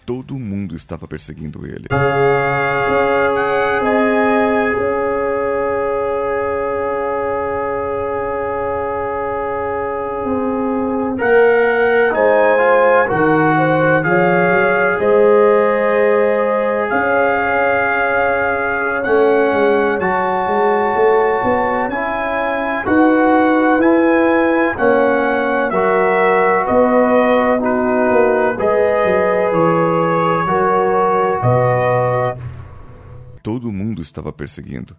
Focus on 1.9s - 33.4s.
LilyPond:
<<
  \new Staff \with { instrumentName = "trumpet" } { \time 4/4 \tempo 4 = 63 f''4. fis''8 gis''4 f''4~ | f''1~ | f''4.~ f''16 fis''4 gis''4 fis''16~ | fis''8. f''4 dis''2 f''16~ |
f''2 fis''4 a''4~ | a''4 gis''4 fis''4 gis''4 | fis''4 e''4 dis''4 b'4 | dis''4 cis''2 dis''4 | }
  \new Staff \with { instrumentName = "horn" } { \time 4/4 cis''2 dis''4 cis''4~ | cis''1~ | cis''2~ cis''8. c''4 ais'16~ | ais'16 c''8 cis''4 c''2 cis''16~ |
cis''1~ | cis''2 b'2 | cis''4 ais'4 b'4 fis'4 | b'2 ais'4 b'4 | }
  \new Staff \with { instrumentName = "trombone" } { \time 4/4 gis'1~ | gis'1~ | gis'4.~ gis'16 ais'4 dis'8 f'8 fis'16~ | fis'8. gis'2.~ gis'16~ |
gis'2 cis'4 fis'4~ | fis'4 e'4 fis'4 e'4 | cis'4 fis'2 dis'4 | gis'2 fis'2 | }
  \new Staff \with { instrumentName = "tuba" } { \time 4/4 cis4 cis'4 c'4 cis'4~ | cis'1~ | cis'8. c'4 ais4 gis4 dis16~ | dis8. f8 fis8 gis2 cis'16~ |
cis'2 a8 gis8 fis8 gis8 | a8 b8 cis'4 dis'4 e'4 | ais4 fis4 b4. ais8 | gis8 fis8 e4 fis4 b,4 | }
>>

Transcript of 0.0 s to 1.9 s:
Todo mundo estava perseguindo ele.